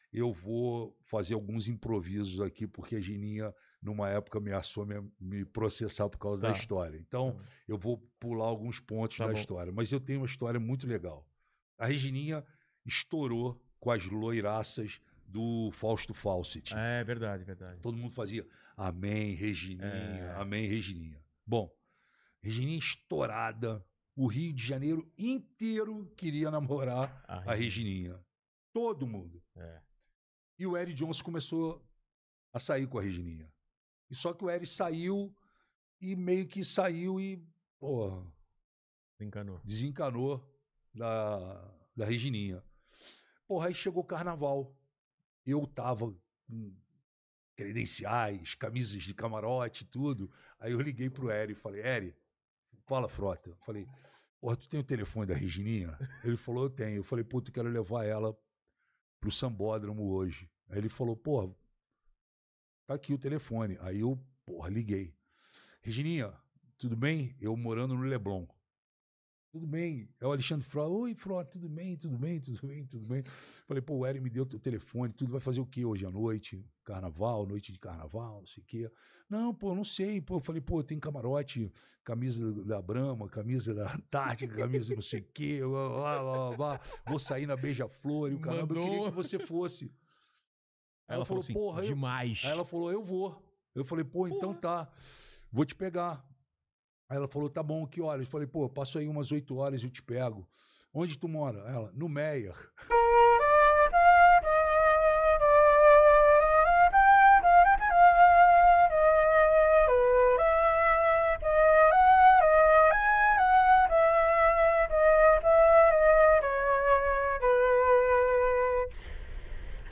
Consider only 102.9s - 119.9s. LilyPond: \new Staff \with { instrumentName = "flute" } { \time 4/4 \tempo 4 = 120 ais'4 d''4 f''4 dis''4~ | dis''4 d''2 dis''8 f''8 | g''4 f''8 g''16 gis''16 f''2 | dis''2 b'4 e''4~ |
e''4 dis''4 fis''4 dis''4 | gis''4 fis''4 e''2 | dis''4 e''4 dis''4 cis''4~ | cis''4 b'2. | }